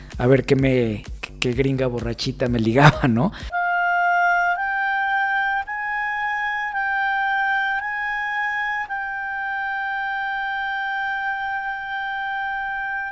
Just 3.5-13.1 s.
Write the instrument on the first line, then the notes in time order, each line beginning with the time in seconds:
clarinet
3.50 F5
4.56 G5
5.66 G#5
6.72 G5
7.80 G#5
8.88 G5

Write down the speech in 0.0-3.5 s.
a ver qué me, qué gringa borrachita me ligaba, ¿no?